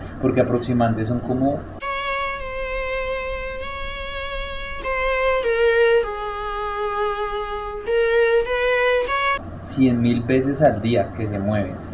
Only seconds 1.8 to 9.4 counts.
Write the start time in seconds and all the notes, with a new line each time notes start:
1.81 C#5
2.40 C5
3.61 C#5
4.83 C5
5.43 A#4
6.03 G#4
7.86 A#4
8.45 B4
9.07 C#5